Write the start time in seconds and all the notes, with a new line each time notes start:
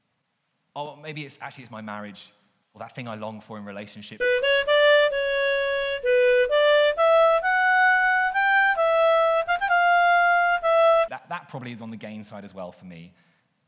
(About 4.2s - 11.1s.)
4.20 B4
4.42 C#5
4.66 D5
5.10 C#5
6.03 B4
6.49 D5
6.96 E5
7.42 F#5
8.32 G5
8.76 E5
9.47 F5
9.59 G5
9.68 F5
10.61 E5